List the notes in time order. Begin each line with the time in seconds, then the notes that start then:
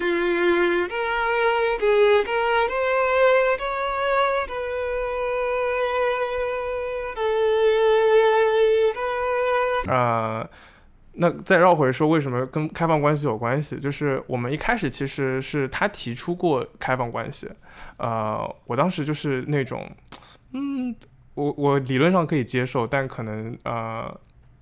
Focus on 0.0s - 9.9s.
0.00 F4
0.89 A#4
1.80 G#4
2.26 A#4
2.68 C5
3.58 C#5
4.48 B4
7.15 A4
8.95 B4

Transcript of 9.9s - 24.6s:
呃，那再绕回说，为什么跟开放关系有关系？就是我们一开始其实是他提出过开放关系，呃，我当时就是那种，嗯，我我理论上可以接受，但可能呃，